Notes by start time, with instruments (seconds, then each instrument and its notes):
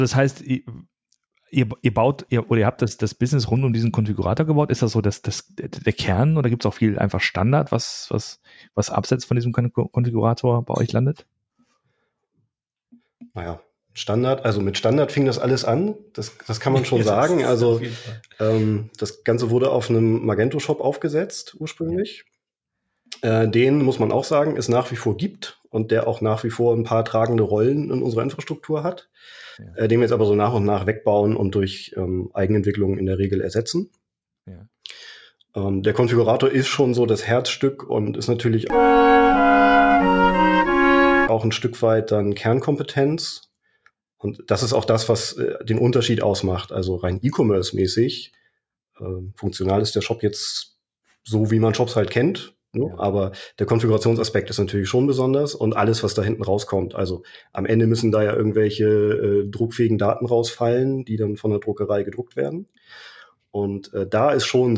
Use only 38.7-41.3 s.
38.70 bassoon A#3, clarinet C#4, oboe C#5, flute F#5
39.31 bassoon G#3, oboe B4, flute F5
40.00 bassoon F#3, oboe A#4, flute A#5
40.33 clarinet D#4, oboe C5
40.63 bassoon C#4, clarinet F4, oboe C#5, flute G#5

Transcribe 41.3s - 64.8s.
auch ein Stück weit dann Kernkompetenz und das ist auch das, was äh, den Unterschied ausmacht. Also rein E-Commerce-mäßig äh, funktional ist der Shop jetzt so, wie man Shops halt kennt. Ne? Ja. Aber der Konfigurationsaspekt ist natürlich schon besonders und alles, was da hinten rauskommt. Also am Ende müssen da ja irgendwelche äh, druckfähigen Daten rausfallen, die dann von der Druckerei gedruckt werden. Und äh, da ist schon